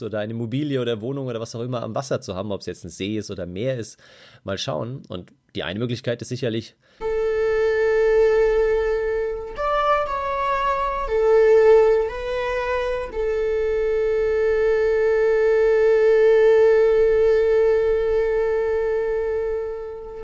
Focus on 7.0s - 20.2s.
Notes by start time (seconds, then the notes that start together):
7.00 A4
9.56 D5
10.06 C#5
11.07 A4
12.08 B4
13.12 A4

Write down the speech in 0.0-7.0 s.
oder eine Immobilie oder Wohnung oder was auch immer am Wasser zu haben, ob es jetzt ein See ist oder Meer ist. Mal schauen. Und die eine Möglichkeit ist sicherlich,